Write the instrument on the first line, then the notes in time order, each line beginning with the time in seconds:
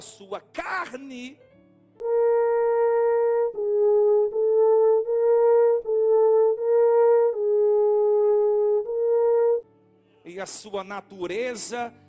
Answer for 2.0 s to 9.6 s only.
horn
2.00 A#4
3.54 G#4
4.32 A4
5.04 A#4
5.84 A4
6.57 A#4
7.32 G#4
8.85 A#4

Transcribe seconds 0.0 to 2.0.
sua carne